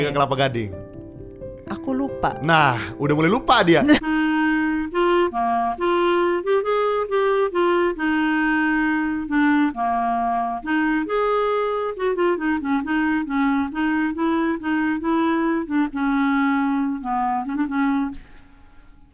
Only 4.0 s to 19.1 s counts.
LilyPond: \new Staff \with { instrumentName = "clarinet" } { \time 4/4 \tempo 4 = 136 dis'2 f'4 ais4 | f'4. g'8 gis'4 g'4 | f'4 dis'2. | d'4 ais2 dis'4 |
gis'2 fis'8 f'8 dis'8 cis'8 | dis'4 cis'4 dis'4 e'4 | dis'4 e'4. d'8 cis'4~ | cis'4. b4 cis'16 d'16 cis'4 | }